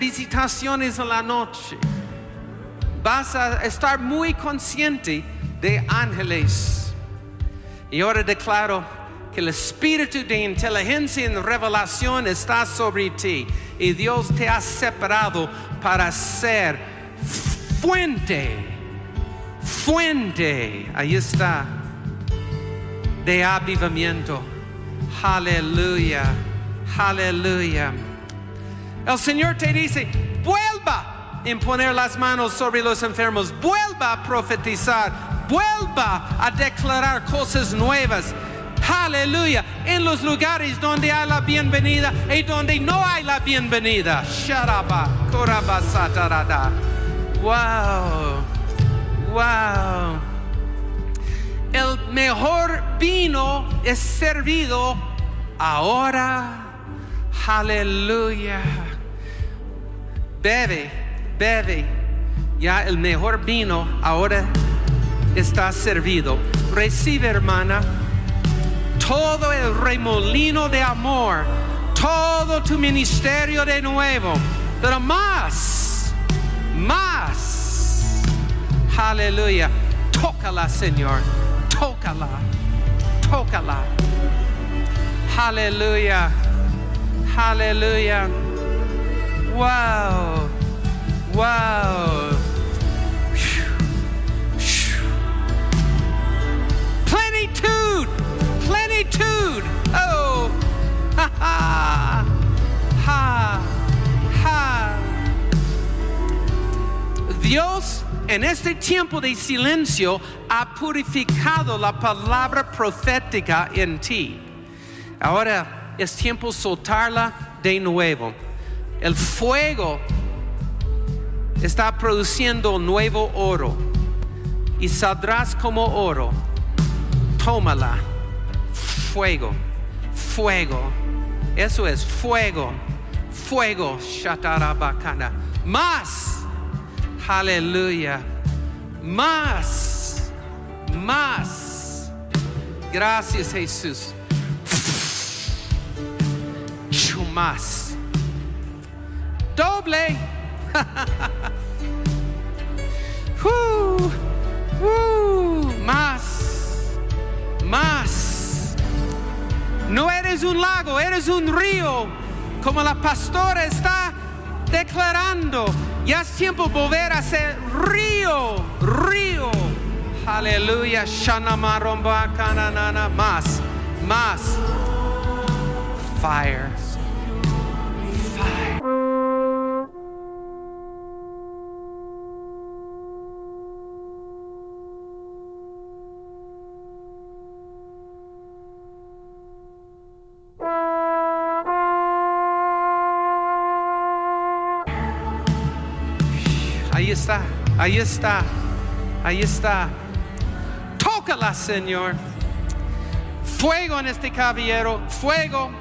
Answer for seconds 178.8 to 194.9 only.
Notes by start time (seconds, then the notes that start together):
178.80 C4
179.87 F4
190.61 E4
191.65 F4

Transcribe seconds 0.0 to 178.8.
visitaciones en la noche. Vas a estar muy consciente de ángeles. Y ahora declaro que el espíritu de inteligencia y revelación está sobre ti. Y Dios te ha separado para ser fuente fuente, ahí está, de avivamiento. Aleluya, aleluya. El Señor te dice, vuelva imponer las manos sobre los enfermos, vuelva a profetizar, vuelva a declarar cosas nuevas. Aleluya, en los lugares donde hay la bienvenida y donde no hay la bienvenida. Sharaba, Wow. Wow. El mejor vino es servido ahora. Aleluya. Bebe, bebe. Ya el mejor vino ahora está servido. Recibe, hermana, todo el remolino de amor, todo tu ministerio de nuevo, pero más, más Aleluya. Tócala, Señor. Tócala. Tócala. Aleluya. Aleluya. Wow. Wow. Plenitude. Plenitude. Oh. Ha ha. Ha. Ha. Dios en este tiempo de silencio ha purificado la palabra profética en ti. Ahora es tiempo soltarla de nuevo. El fuego está produciendo nuevo oro y saldrás como oro. Tómala. Fuego, fuego. Eso es fuego, fuego. Shatarabakana. Más Aleluya. Más, más. Gracias Jesús. Más. Doble. uh, uh, más, más. No eres un lago, eres un río, como la pastora está declarando ya es tiempo volver a ser río, río. Aleluya. Shanama romba kananana. Más, más. Fire.